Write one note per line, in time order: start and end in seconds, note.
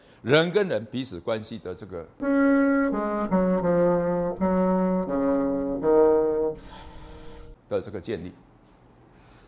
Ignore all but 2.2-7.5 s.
2.20 2.91 C#4
2.91 3.27 G#3
3.30 3.61 F#3
3.61 4.34 F3
4.39 5.06 F#3
5.06 5.78 C#3
5.81 6.53 D#3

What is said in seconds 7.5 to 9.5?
的这个建立。